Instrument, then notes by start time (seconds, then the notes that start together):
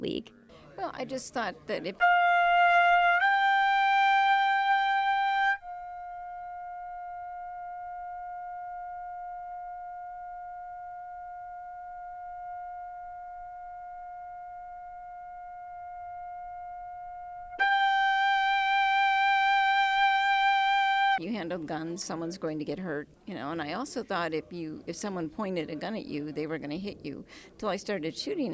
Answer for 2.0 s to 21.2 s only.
trumpet
2.00 F5
3.20 G5
5.59 F5
17.58 G5